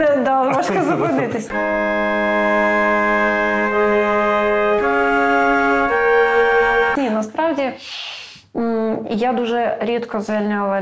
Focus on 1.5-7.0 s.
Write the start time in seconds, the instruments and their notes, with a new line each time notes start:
1.50 cello G#3, trombone D#4, trumpet C5, clarinet G#5
3.71 trombone G#4, clarinet D#5
4.80 cello C#4, trumpet C#5, clarinet F5
5.88 cello A#3, trombone A#4, clarinet G5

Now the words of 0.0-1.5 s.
Не, да, Важко зупинитись.